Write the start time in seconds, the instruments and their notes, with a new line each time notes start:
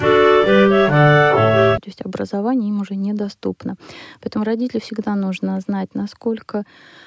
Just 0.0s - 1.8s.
0.00 double bass D4, clarinet F#4 A4 D5
0.43 double bass G3, clarinet G4 B4
0.69 clarinet C#5 E5
0.87 double bass D3, clarinet A4 D5 F#5
1.34 double bass A2, clarinet C#5 E5
1.53 clarinet G4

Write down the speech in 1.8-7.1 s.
То есть образование им уже недоступно. Поэтому родителям всегда нужно знать, насколько